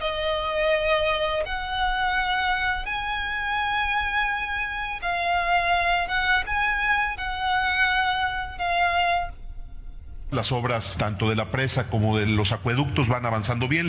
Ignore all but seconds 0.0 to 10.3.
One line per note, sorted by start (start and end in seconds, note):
0.00 1.43 D#5
1.45 2.85 F#5
2.85 4.99 G#5
5.02 6.07 F5
6.07 6.43 F#5
6.46 7.17 G#5
7.17 8.57 F#5
8.57 9.29 F5